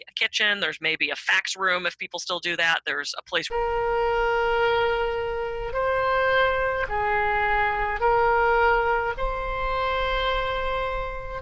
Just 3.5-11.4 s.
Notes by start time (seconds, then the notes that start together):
3.50 A#4
5.73 C5
6.88 G#4
8.00 A#4
9.17 C5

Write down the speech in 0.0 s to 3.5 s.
a kitchen, there's maybe a fax room if people still do that, there's a place